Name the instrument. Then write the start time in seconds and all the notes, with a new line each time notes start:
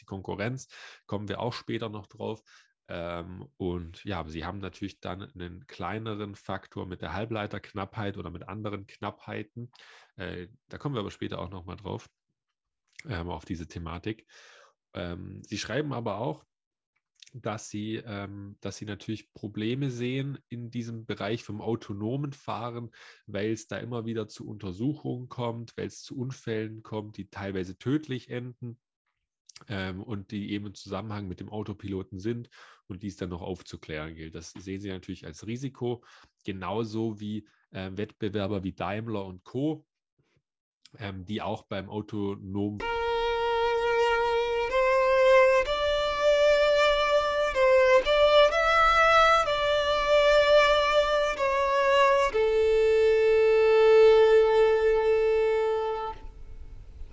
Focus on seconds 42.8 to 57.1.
violin
42.80 A#4
44.70 C5
45.65 D5
47.54 C5
48.05 D5
48.51 E5
49.45 D5
51.36 C#5
52.32 A4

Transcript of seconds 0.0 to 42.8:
die Konkurrenz. Kommen wir auch später noch drauf. Ähm, und ja, sie haben natürlich dann einen kleineren Faktor mit der Halbleiterknappheit oder mit anderen Knappheiten. Äh, da kommen wir aber später auch nochmal drauf, ähm, auf diese Thematik. Ähm, sie schreiben aber auch, dass sie, ähm, dass sie natürlich Probleme sehen in diesem Bereich vom autonomen Fahren, weil es da immer wieder zu Untersuchungen kommt, weil es zu Unfällen kommt, die teilweise tödlich enden. Ähm, und die eben im Zusammenhang mit dem Autopiloten sind und dies dann noch aufzuklären gilt. Das sehen Sie natürlich als Risiko, genauso wie äh, Wettbewerber wie Daimler und Co., ähm, die auch beim autonomen